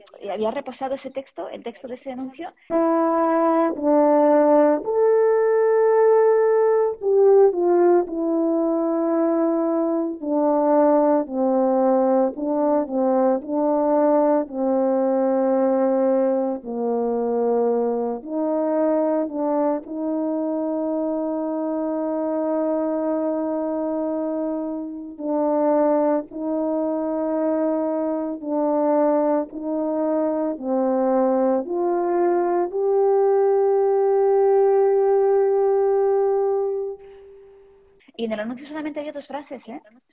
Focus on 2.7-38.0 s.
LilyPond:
\new Staff \with { instrumentName = "horn" } { \time 4/4 \tempo 4 = 56 e'4 d'4 a'2 | g'8 f'8 e'2 d'4 | c'4 d'8 c'8 d'4 c'4~ | c'4 ais4. dis'4 d'8 |
dis'1~ | dis'4 d'4 dis'2 | d'4 dis'4 c'4 f'4 | g'1 | }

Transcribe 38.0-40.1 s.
y en el anuncio solamente había dos frases, ¿eh?